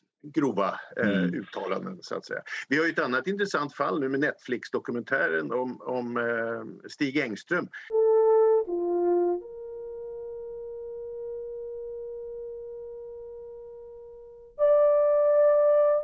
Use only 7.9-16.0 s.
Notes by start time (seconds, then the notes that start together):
7.90 A4
8.67 F4
9.41 A#4
14.58 D5